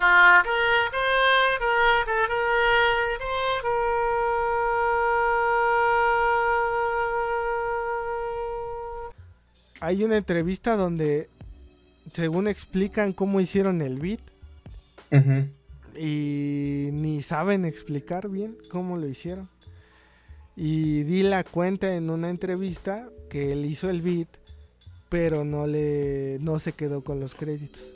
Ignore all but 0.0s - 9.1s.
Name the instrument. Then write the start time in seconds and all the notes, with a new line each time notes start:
oboe
0.00 F4
0.44 A#4
0.92 C5
1.60 A#4
2.06 A4
2.28 A#4
3.19 C5
3.63 A#4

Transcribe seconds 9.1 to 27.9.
Hay una entrevista donde, según explican cómo hicieron el beat, y ni saben explicar bien cómo lo hicieron. Y Dila cuenta en una entrevista que él hizo el beat, pero no le no se quedó con los créditos.